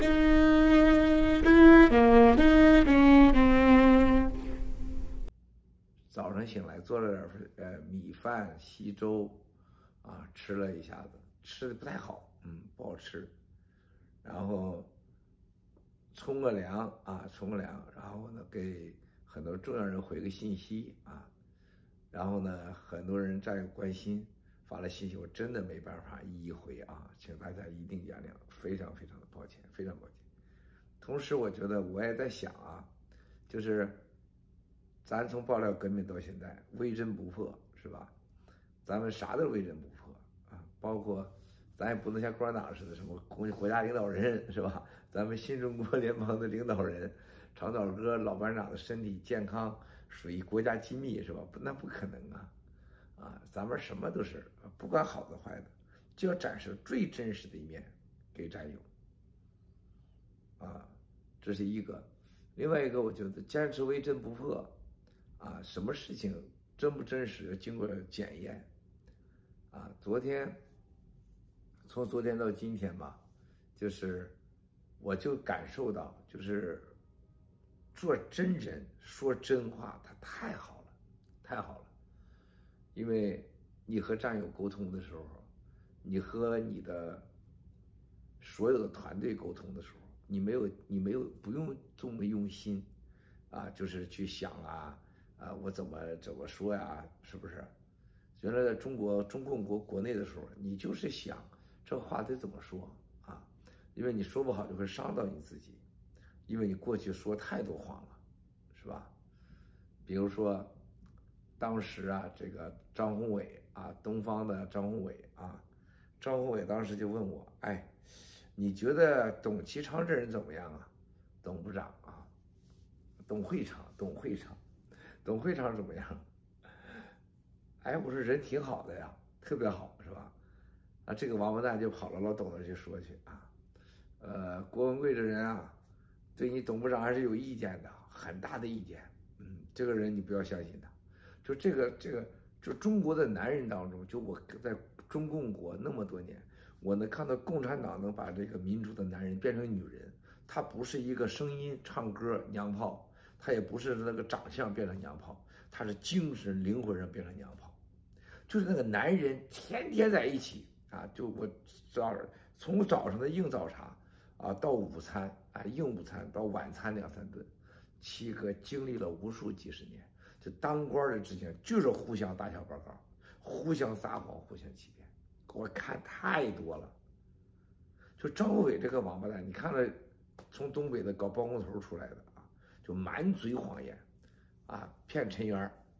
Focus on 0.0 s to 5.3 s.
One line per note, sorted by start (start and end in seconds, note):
0.00 1.43 D#4
1.44 1.90 E4
1.90 2.37 A#3
2.37 2.85 D#4
2.85 3.33 C#4
3.33 4.28 C4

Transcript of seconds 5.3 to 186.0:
早上醒来做了点呃米饭稀粥，啊吃了一下子，吃的不太好，嗯不好吃，然后冲个凉啊冲个凉，然后呢给很多重要人回个信息啊，然后呢很多人战友关心发了信息，我真的没办法一一回啊，请大家一定原谅，非常非常的抱歉，非常抱歉。同时我觉得我也在想啊，就是。咱从爆料革命到现在，微针不破，是吧？咱们啥都微针不破啊，包括咱也不能像共产党似的，什么国国家领导人，是吧？咱们新中国联邦的领导人，长岛哥老班长的身体健康属于国家机密，是吧？不，那不可能啊！啊，咱们什么都是不管好的坏的，就要展示最真实的一面给战友。啊，这是一个。另外一个，我觉得坚持微针不破。啊，什么事情真不真实，经过检验。啊，昨天，从昨天到今天吧，就是，我就感受到，就是，做真人说真话，他太好了，太好了。因为你和战友沟通的时候，你和你的所有的团队沟通的时候，你没有，你没有不用这么用心，啊，就是去想啊。啊，我怎么怎么说呀？是不是？原来在中国中共国国内的时候，你就是想这话得怎么说啊？因为你说不好就会伤到你自己，因为你过去说太多谎了，是吧？比如说，当时啊，这个张宏伟啊，东方的张宏伟啊，张宏伟当时就问我，哎，你觉得董其昌这人怎么样啊？董部长啊，董会长，董会长。董会长怎么样？哎，我说人挺好的呀，特别好，是吧？啊，这个王八蛋就跑到老董那去说去啊。呃，郭文贵这人啊，对你董部长还是有意见的，很大的意见。嗯，这个人你不要相信他。就这个这个，就中国的男人当中，就我在中共国那么多年，我能看到共产党能把这个民主的男人变成女人，他不是一个声音唱歌娘炮。他也不是那个长相变成娘炮，他是精神灵魂上变成娘炮，就是那个男人天天在一起啊，就我早从早上的硬早茶啊到午餐啊硬午餐到晚餐两三顿，七哥经历了无数几十年，就当官的之前就是互相打小报告，互相撒谎，互相欺骗，我看太多了。就张伟这个王八蛋，你看了从东北的搞包工头出来的。就满嘴谎言，啊，骗陈元，